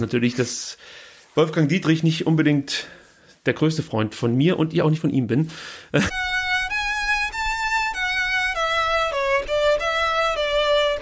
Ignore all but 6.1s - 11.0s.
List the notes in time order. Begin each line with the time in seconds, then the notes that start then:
6.10 F#5
6.70 G#5
7.32 A5
7.93 F#5
8.54 E5
9.12 C#5
9.47 D5
9.79 E5
10.36 D5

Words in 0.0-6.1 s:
natürlich, dass Wolfgang Dietrich nicht unbedingt der größte Freund von mir und ich auch nicht von ihm bin.